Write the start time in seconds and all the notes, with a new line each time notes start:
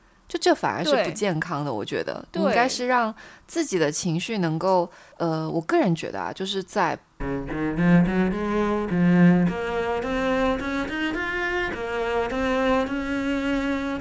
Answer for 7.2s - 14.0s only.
7.20 C#3
7.51 D#3
7.77 F3
8.06 F#3
8.31 G#3
8.90 F3
9.48 A#3
10.02 C4
10.60 C#4
10.88 D#4
11.14 F4
11.73 A#3
12.30 C4
12.87 C#4